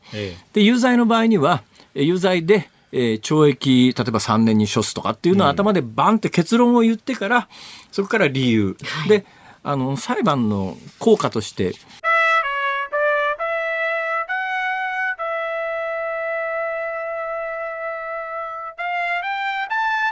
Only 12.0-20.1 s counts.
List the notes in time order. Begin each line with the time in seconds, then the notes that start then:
12.03 E5
12.42 C#5
12.91 D5
13.38 E5
14.27 F#5
15.17 E5
18.77 F5
19.22 G5
19.69 A5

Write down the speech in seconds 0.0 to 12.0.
え。で有罪の場合には えー有罪で、えー懲役例えば3年に処すとかっていうのを頭でバンって結論を言ってから そこから理由、であの裁判の効果として